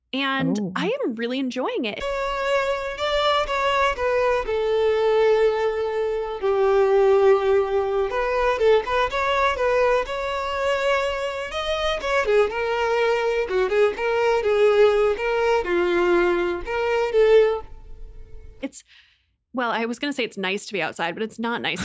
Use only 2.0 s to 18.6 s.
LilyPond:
\new Staff \with { instrumentName = "violin" } { \time 4/4 \tempo 4 = 123 cis''2 d''4 cis''4 | b'4 a'2.~ | a'4 g'2.~ | g'8 b'4 a'8 b'8 cis''4 b'8~ |
b'8 cis''2. dis''8~ | dis''8 cis''8 gis'8 ais'2 fis'8 | gis'8 ais'4 gis'4. ais'4 | f'2 ais'4 a'4 | }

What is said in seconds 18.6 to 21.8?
It's, well, I was going to say it's nice to be outside, but it's not nice